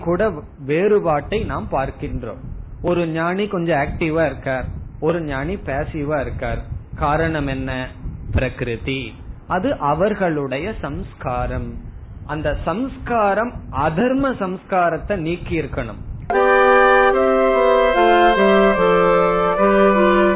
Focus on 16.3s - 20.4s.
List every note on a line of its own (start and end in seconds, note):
16.30 17.12 B3
16.30 17.92 G4
16.30 17.13 D5
16.30 17.13 G5
17.12 17.52 C4
17.12 19.56 C5
17.12 17.94 E5
17.53 17.93 B3
17.93 18.35 A3
17.93 18.33 F4
17.93 18.35 F5
18.34 18.76 G3
18.34 18.74 G4
18.34 18.73 E5
18.73 19.57 F3
18.73 19.57 A4
18.73 20.35 D5
19.56 20.35 G3
19.56 19.94 G4
19.56 20.35 B4
19.94 20.34 F4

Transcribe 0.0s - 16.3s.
கூட வேறுபாட்டை நாம் பார்க்கின்றோம். ஒரு ஞானி கொஞ்சம் ஆக்டிவா இருக்கார். ஒரு ஞானி பேசிவா இருக்கார். காரணம் என்ன? பிரகிருதி. அது அவர்களுடைய சம்ஸ்காரம். அந்த சம்ஸ்காரம் அதர்ம சம்ஸ்காரத்தை நீக்கி இருக்கணும்